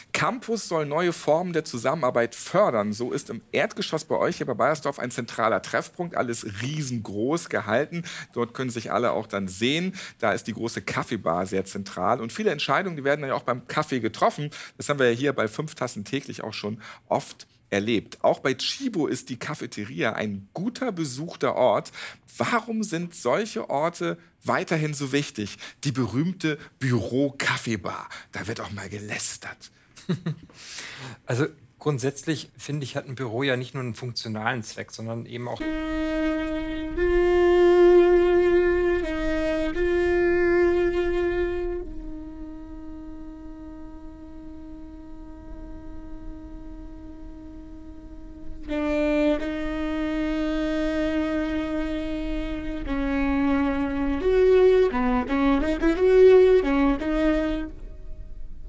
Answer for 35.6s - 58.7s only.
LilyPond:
\new Staff \with { instrumentName = "viola" } { \time 4/4 \tempo 4 = 87 dis'2 f'2~ | f'4 dis'4 f'2~ | f'4 dis'2.~ | dis'1~ |
dis'2. d'4 | dis'1~ | dis'4 cis'2 fis'4 | b8 cis'8 dis'16 e'16 fis'4 cis'8 dis'4 | }